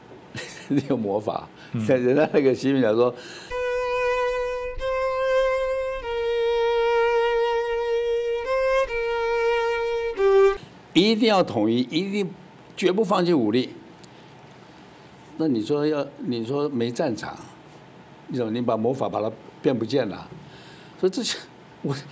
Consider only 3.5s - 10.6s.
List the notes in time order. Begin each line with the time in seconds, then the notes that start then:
3.50 B4
4.79 C5
6.02 A#4
8.44 C5
8.88 A#4
10.17 G4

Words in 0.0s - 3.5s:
你有魔法。在人家那个习近平说，